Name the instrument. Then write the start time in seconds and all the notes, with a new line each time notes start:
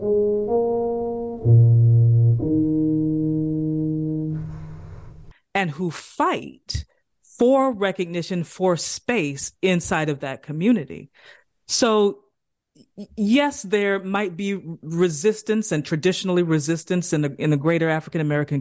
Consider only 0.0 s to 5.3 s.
tuba
0.00 G#3
0.47 A#3
1.44 A#2
2.41 D#3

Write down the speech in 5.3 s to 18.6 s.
and who fight for recognition for space inside of that community. So yes, there might be resistance and traditionally resistance in the, in the greater African American